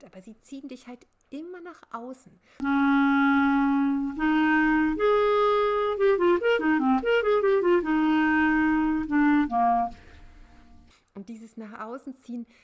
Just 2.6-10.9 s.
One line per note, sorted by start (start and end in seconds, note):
2.60 4.14 C#4
4.16 4.96 D#4
4.96 5.97 G#4
5.97 6.18 G4
6.18 6.38 F4
6.40 6.59 A#4
6.59 6.79 D#4
6.79 6.99 C4
7.02 7.22 A#4
7.22 7.42 G#4
7.42 7.61 G4
7.61 7.82 F4
7.82 9.05 D#4
9.06 9.47 D4
9.47 9.88 A#3